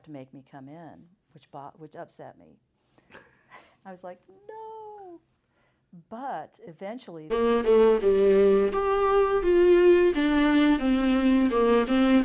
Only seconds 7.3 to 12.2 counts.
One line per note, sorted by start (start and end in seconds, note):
7.30 7.64 A#3
7.64 7.99 A3
8.01 8.72 G3
8.72 9.42 G4
9.42 10.13 F4
10.14 10.79 D4
10.79 11.50 C4
11.50 11.86 A#3
11.87 12.23 C4